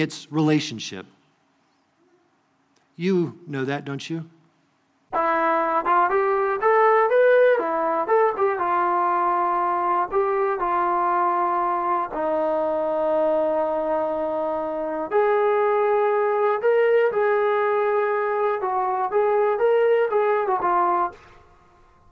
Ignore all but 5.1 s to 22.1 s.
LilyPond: \new Staff \with { instrumentName = "trombone" } { \time 4/4 \tempo 4 = 120 e'4. f'8 g'4 a'4 | b'4 e'4 a'8 g'8 f'4~ | f'2 g'4 f'4~ | f'2 dis'2~ |
dis'1 | gis'2. ais'4 | gis'2. fis'4 | gis'4 ais'4 gis'8. fis'16 f'4 | }